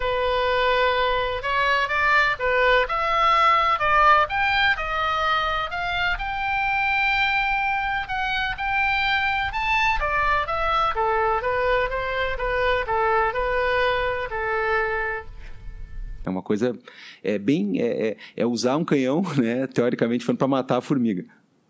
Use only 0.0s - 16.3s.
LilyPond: \new Staff \with { instrumentName = "oboe" } { \time 4/4 \tempo 4 = 126 b'2. cis''4 | d''4 b'4 e''2 | d''4 g''4 dis''2 | f''4 g''2.~ |
g''4 fis''4 g''2 | a''4 d''4 e''4 a'4 | b'4 c''4 b'4 a'4 | b'2 a'2 | }